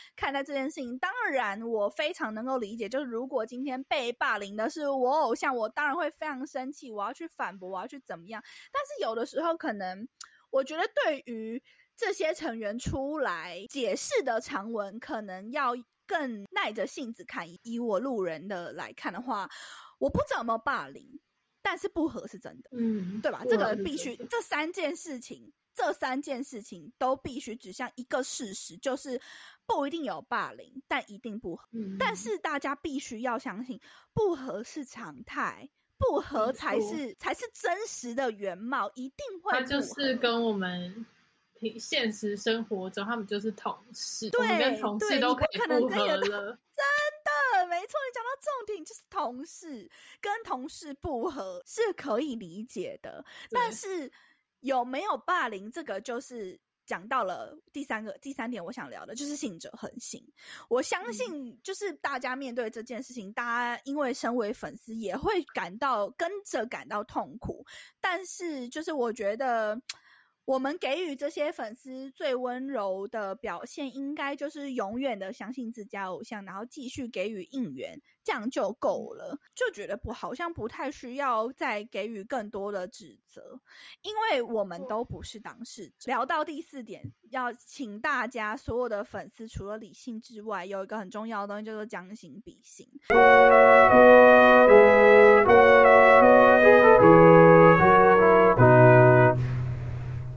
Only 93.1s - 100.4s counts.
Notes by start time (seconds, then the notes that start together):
93.10 A#3 F#4 C#5 F#5
93.50 E5
93.87 B3 B4 D#5
94.67 G#3 G#4 E5
95.44 A#3 F#4 C#5 F#5
95.84 E5
96.20 B3 D#5
96.61 G#4 B4
96.82 A4
96.99 E3 G#4 C#5
97.78 F#3 F#4 A#4
98.18 E4
98.56 B2 D#4 F#4 B4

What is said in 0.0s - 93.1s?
看待这件事情。当然，我非常能够理解，就是如果今天被霸凌的是我偶像，我当然会非常生气，我要去反驳，我要去怎么样。但是有的时候，可能我觉得对于这些成员出来解释的长文，可能要。更耐着性子看，以我路人的来看的话，我不知道有没有霸凌，但是不合是真的，嗯，对吧？这个必须，这三件事情，这三件事情都必须指向一个事实，就是不一定有霸凌，但一定不合。但是大家必须要相信，不合是常态，不合才是才是真实的原貌，一定会。它就是跟我们。现实生活中，他们就是同事，我们跟同事都可以不合了。真的，没错，你讲到重点，就是同事跟同事不合是可以理解的，但是有没有霸凌，这个就是讲到了第三个第三点，我想聊的就是信者恒信。我相信，就是大家面对这件事情，大家因为身为粉丝也会感到跟着感到痛苦，但是就是我觉得。我们给予这些粉丝最温柔的表现，应该就是永远的相信自家偶像，然后继续给予应援，这样就够了。就觉得不好像不太需要再给予更多的指责，因为我们都不是当事者。聊到第四点，要请大家所有的粉丝，除了理性之外，有一个很重要的东西，叫做将心比心。